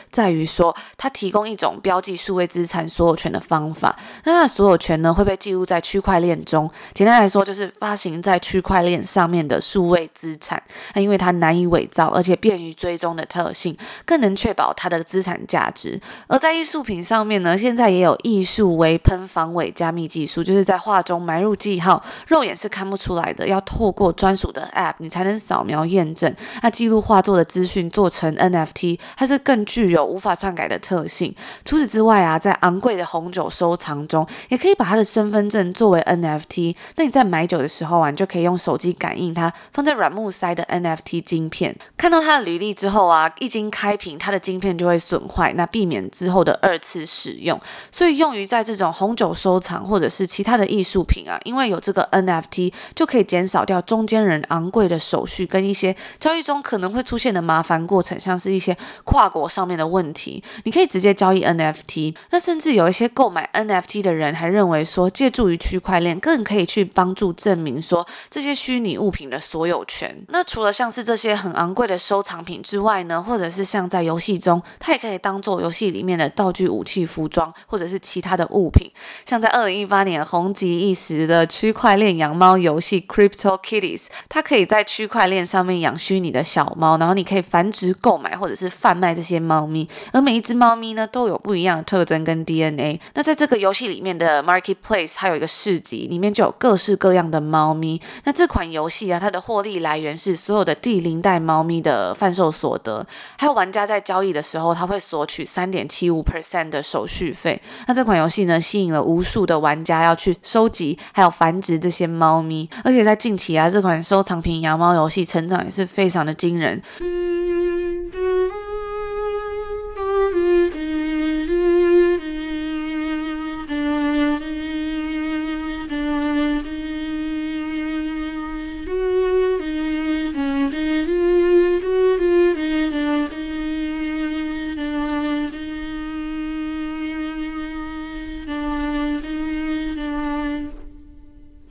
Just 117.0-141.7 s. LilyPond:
\new Staff \with { instrumentName = "viola" } { \time 4/4 \tempo 4 = 81 f'4. fis'8 gis'2 | g'8 f'8 dis'4 f'4 dis'4~ | dis'4 d'4 dis'2 | d'4 dis'2. |
fis'4 dis'4 cis'8 dis'8 f'4 | fis'8 f'8 dis'8 d'8 dis'2 | d'4 dis'2.~ | dis'4 d'4 dis'4 d'4 | }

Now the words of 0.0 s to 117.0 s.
在于说，它提供一种标记数位资产所有权的方法。那它的所有权呢，会被记录在区块链中。简单来说，就是发行在区块链上面的数位资产。那因为它难以伪造，而且便于追踪的特性，更能确保它的资产价值。而在艺术品上面呢，现在也有艺术微喷防伪加密技术，就是在画中埋入记号，肉眼是看不出来的，要透过专属的 App，你才能扫描验证。那记录画作的资讯做成 NFT，它是更具有无法篡改的特性。除此之外啊，在昂贵的红酒收藏中，也可以把它的身份证作为 NFT。那你在买酒的时候啊，你就可以用手机感应它，放在软木塞的 NFT 晶片。看到它的履历之后啊，一经开瓶，它的晶片就会损坏，那避免之后的二次使用。所以用于在这种红酒收收藏或者是其他的艺术品啊，因为有这个 NFT，就可以减少掉中间人昂贵的手续跟一些交易中可能会出现的麻烦过程，像是一些跨国上面的问题。你可以直接交易 NFT。那甚至有一些购买 NFT 的人还认为说，借助于区块链更可以去帮助证明说这些虚拟物品的所有权。那除了像是这些很昂贵的收藏品之外呢，或者是像在游戏中，它也可以当做游戏里面的道具、武器、服装，或者是其他的物品。像在二零一八年红极一时的区块链养猫游戏 Crypto Kitties，它可以在区块链上面养虚拟的小猫，然后你可以繁殖、购买或者是贩卖这些猫咪，而每一只猫咪呢都有不一样的特征跟 DNA。那在这个游戏里面的 Marketplace，它有一个市集，里面就有各式各样的猫咪。那这款游戏啊，它的获利来源是所有的第零代猫咪的贩售所得，还有玩家在交易的时候，他会索取三点七五 percent 的手续费。那这款游戏呢，吸引了无数的玩家要去收集还有繁殖这些猫咪，而且在近期啊，这款收藏品养猫游戏成长也是非常的惊人，